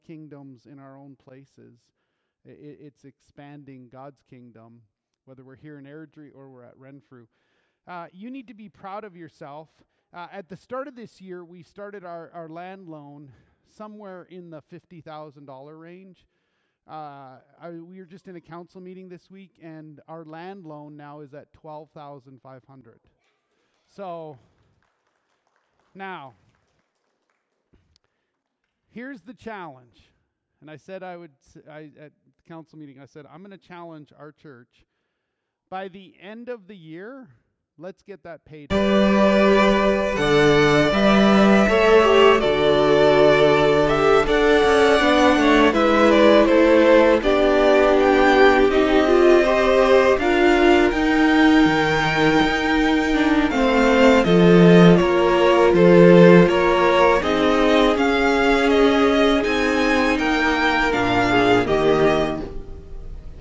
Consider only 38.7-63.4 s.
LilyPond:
<<
  \new Staff \with { instrumentName = "violin" } { \time 4/4 \tempo 4 = 81 d''2 fis''4 e''4~ | e''4 d''2 e''8 fis''8~ | fis''4. e''8 d''8 c''4 d''8~ | d''8 g''4 dis''2 f''8~ |
f''8 g''2.~ g''8 | f''4 dis''4 cis''4 c''4 | cis''4 dis''4 f''4 dis''4 | gis''4 g''4 f''4 dis''4 | }
  \new Staff \with { instrumentName = "violin" } { \time 4/4 b'2 d''2 | cis''4 a'2~ a'8 d''8~ | d''4 cis''8 b'4 a'4 g'8~ | g'2~ g'8 c''4 ais'8~ |
ais'1 | c''4 a'4 ais'4 a'4 | ais'4 gis'2.~ | gis'4 ais'4. gis'8 g'4 | }
  \new Staff \with { instrumentName = "viola" } { \time 4/4 g'2 a'4 b'4 | a'8 g'8 fis'2 g'8 a'8~ | a'8 d'4 e'2 d'8~ | d'4. dis'8 f'8 g'4 f'8~ |
f'8 dis'2. d'8 | c'4 f'2.~ | f'4 dis'4 cis'2 | dis'2 d'4 ais4 | }
  \new Staff \with { instrumentName = "cello" } { \time 4/4 g2 d4 g4 | a4 d2~ d8 d'8 | cis'8 b8 a8 gis4 a4 b8~ | b4. c'2 d'8~ |
d'8 dis'4 dis4 dis'4. | a4 f4 ais4 f4 | ais4 c'4 cis'2 | c'4 ais4 ais,4 dis4 | }
>>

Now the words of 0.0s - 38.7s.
kingdoms in our own places it, it's expanding God's kingdom, whether we're here in Airdrie or we're at Renfrew. Uh, you need to be proud of yourself. Uh, at the start of this year, we started our, our land loan somewhere in the $50,000 range. Uh, I, we were just in a council meeting this week, and our land loan now is at 12500 So, now, here's the challenge and I said I would, I, at the council meeting, I said, I'm going to challenge our church. By the end of the year, let's get that paid